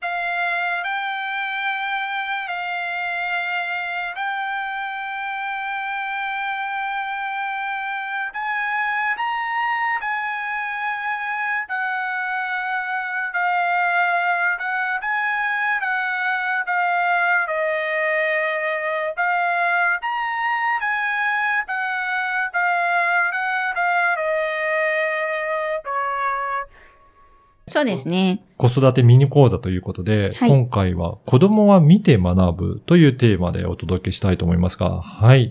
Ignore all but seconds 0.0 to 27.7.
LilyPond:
\new Staff \with { instrumentName = "trumpet" } { \time 4/4 \tempo 4 = 72 f''4 g''2 f''4~ | f''4 g''2.~ | g''2 gis''4 ais''4 | gis''2 fis''2 |
f''4. fis''8 gis''4 fis''4 | f''4 dis''2 f''4 | ais''4 gis''4 fis''4 f''4 | fis''8 f''8 dis''2 cis''4 | }